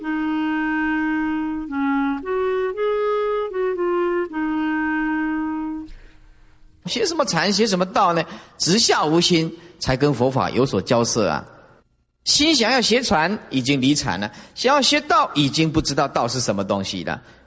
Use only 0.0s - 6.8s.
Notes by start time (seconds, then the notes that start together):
0.00 D#4
1.68 C#4
2.22 F#4
2.73 G#4
3.50 F#4
3.75 F4
4.30 D#4